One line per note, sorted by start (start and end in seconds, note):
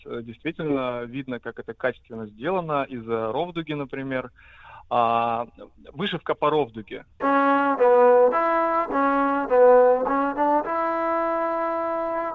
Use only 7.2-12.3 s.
7.21 7.78 C#4
7.78 8.31 B3
8.31 8.89 E4
8.91 9.48 C#4
9.48 10.05 B3
10.07 10.35 C#4
10.35 10.64 D4
10.64 12.35 E4